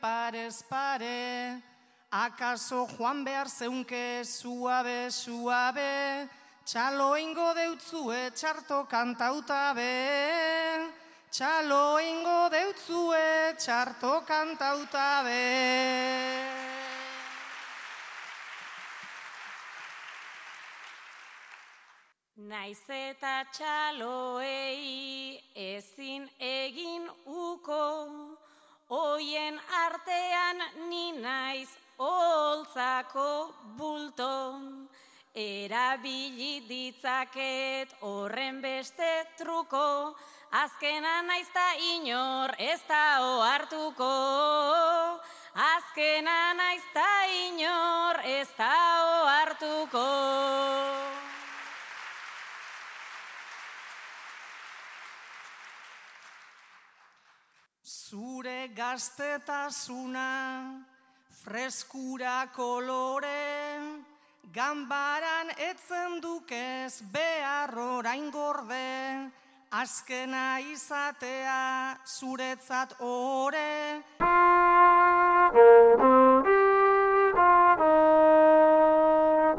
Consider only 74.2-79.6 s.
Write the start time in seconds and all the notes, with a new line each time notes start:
74.20 F4
75.53 A#3
76.00 C4
76.44 G4
77.35 F4
77.78 D#4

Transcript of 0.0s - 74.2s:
parez pare, akaso joan behar zeunke suabe, suabe, txalo ingo deutzue txarto kantauta be, txalo ingo deutzue txarto kantauta be. Naiz eta txaloei ezin egin uko, hoien artean ni naiz holtzako bulton, erabili ditzaket horren beste truko, azkena naiz ta inor ez da ohartuko, azkena naiz ta inor ez da ohartuko. Zure gaztetasuna, freskura kolore, ganbaran etzen dukez behar orain gorde, azkena izatea zuretzat ore,